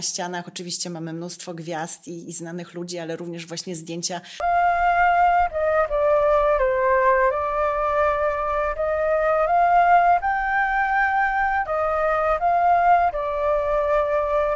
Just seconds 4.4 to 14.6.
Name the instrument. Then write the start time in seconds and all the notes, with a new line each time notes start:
flute
4.40 F5
5.51 D#5
5.89 D5
6.58 C5
7.30 D5
8.75 D#5
9.46 F5
10.21 G5
11.66 D#5
12.39 F5
13.12 D5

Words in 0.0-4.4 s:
ścianach, oczywiście mamy mnóstwo gwiazd i, i znanych ludzi, ale również właśnie zdjęcia